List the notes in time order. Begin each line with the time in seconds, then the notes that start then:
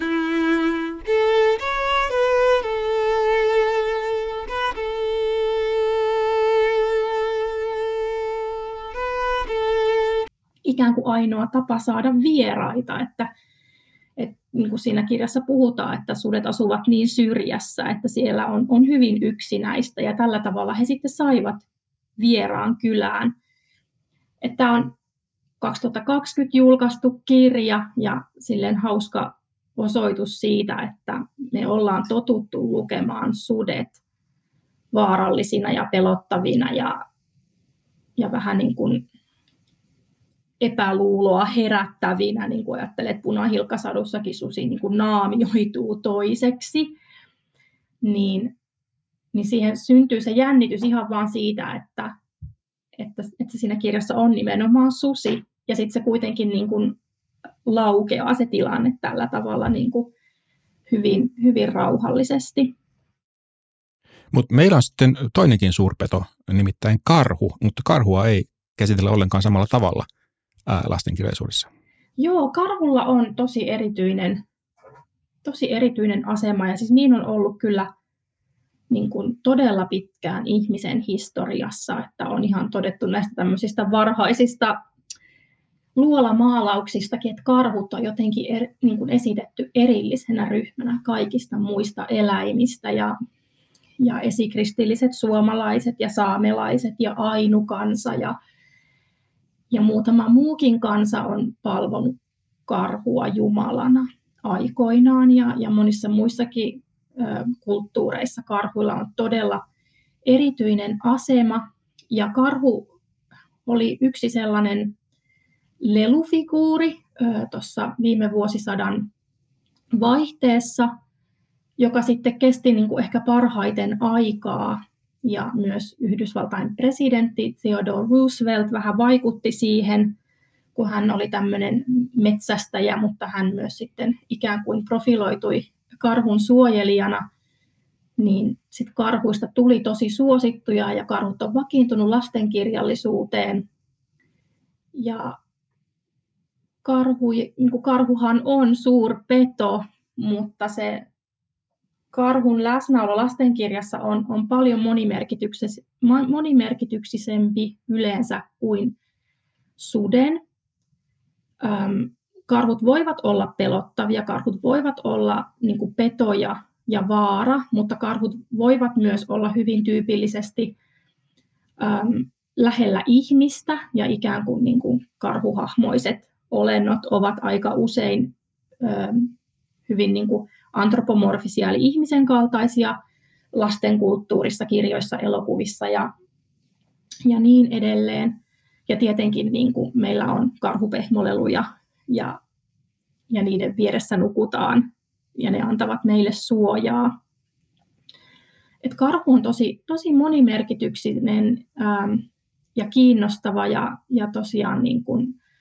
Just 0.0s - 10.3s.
0.00 E4
1.06 A4
1.59 C#5
2.09 B4
2.62 A4
4.48 B4
4.75 A4
8.94 B4
9.47 A4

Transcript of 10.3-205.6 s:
ikään kuin ainoa tapa saada vieraita, että niin kuin siinä kirjassa puhutaan, että sudet asuvat niin syrjässä, että siellä on, on hyvin yksinäistä ja tällä tavalla he sitten saivat vieraan kylään. Tämä on 2020 julkaistu kirja ja silleen hauska osoitus siitä, että me ollaan totuttu lukemaan sudet vaarallisina ja pelottavina ja, ja vähän niin kuin epäluuloa herättävinä, niin kuin ajattelet, että punahilkasadussakin susi niin kuin naamioituu toiseksi, niin, niin siihen syntyy se jännitys ihan vaan siitä, että, että, että siinä kirjassa on nimenomaan susi, ja sitten se kuitenkin niin kuin laukeaa se tilanne tällä tavalla niin kuin hyvin, hyvin rauhallisesti. Mutta meillä on sitten toinenkin suurpeto, nimittäin karhu, mutta karhua ei käsitellä ollenkaan samalla tavalla– lastenkirjallisuudessa? Joo, karhulla on tosi erityinen, tosi erityinen asema ja siis niin on ollut kyllä niin kuin todella pitkään ihmisen historiassa, että on ihan todettu näistä tämmöisistä varhaisista luolamaalauksistakin, että karhut on jotenkin er, niin kuin esitetty erillisenä ryhmänä kaikista muista eläimistä ja, ja esikristilliset suomalaiset ja saamelaiset ja ainukansa ja ja muutama muukin kansa on palvonut karhua Jumalana aikoinaan ja, ja monissa muissakin kulttuureissa karhuilla on todella erityinen asema. Ja karhu oli yksi sellainen lelufiguuri tuossa viime vuosisadan vaihteessa, joka sitten kesti niin kuin ehkä parhaiten aikaa ja myös Yhdysvaltain presidentti Theodore Roosevelt vähän vaikutti siihen, kun hän oli tämmöinen metsästäjä, mutta hän myös sitten ikään kuin profiloitui karhun suojelijana, niin sitten karhuista tuli tosi suosittuja ja karhut on vakiintunut lastenkirjallisuuteen. Ja karhu, niin kuin karhuhan on suurpeto, mutta se karhun läsnäolo lastenkirjassa on, on paljon monimerkityksisempi yleensä kuin suden. Öm, karhut voivat olla pelottavia, karhut voivat olla niin kuin petoja ja vaara, mutta karhut voivat myös olla hyvin tyypillisesti öm, lähellä ihmistä ja ikään kuin, niin kuin karhuhahmoiset olennot ovat aika usein öm, hyvin niin kuin antropomorfisia, eli ihmisen kaltaisia lastenkulttuurissa, kirjoissa, elokuvissa ja, ja niin edelleen. Ja tietenkin niin kuin meillä on karhupehmoleluja ja, ja niiden vieressä nukutaan ja ne antavat meille suojaa. Et karhu on tosi, tosi monimerkityksinen ähm, ja kiinnostava ja, ja tosiaan niin kuin